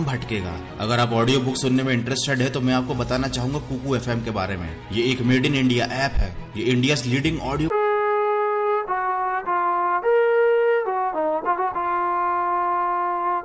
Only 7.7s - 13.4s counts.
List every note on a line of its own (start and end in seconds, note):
7.70 8.84 G#4
8.87 9.44 F#4
9.45 10.02 F4
10.02 10.85 A#4
10.85 11.13 F#4
11.13 11.42 D#4
11.45 11.57 F4
11.57 11.72 F#4
11.74 13.45 F4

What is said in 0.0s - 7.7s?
भटकेगा। अगर आप ऑडियो बुक सुनने में इंटरेस्टेड है तो मैं आपको बताना चाहूँगा कुकू एफएम के बारे में। ये एक मेड इन इंडिया ऐप है। ये India leading audio